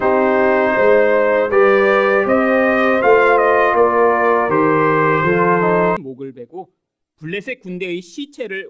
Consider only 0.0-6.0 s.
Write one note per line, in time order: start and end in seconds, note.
0.00 0.76 C4
0.00 1.50 D#4
0.00 0.73 G4
0.00 1.50 C5
0.75 1.50 G#3
0.75 1.50 C5
1.50 2.25 G3
1.50 3.01 G4
1.50 2.25 B4
1.50 2.25 D5
2.25 3.00 C4
2.25 3.75 C5
2.25 3.02 D#5
3.01 3.73 A3
3.01 4.49 F4
3.01 3.37 F5
3.37 3.75 D#5
3.73 4.48 A#3
3.73 5.24 A#4
3.73 4.50 D5
4.48 5.23 D#3
4.48 5.24 G4
4.48 5.97 C5
5.23 5.97 F3
5.23 5.61 F4
5.23 5.97 A4
5.61 5.97 D#4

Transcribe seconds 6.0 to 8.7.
목을 베고 블레셋 군대의 시체를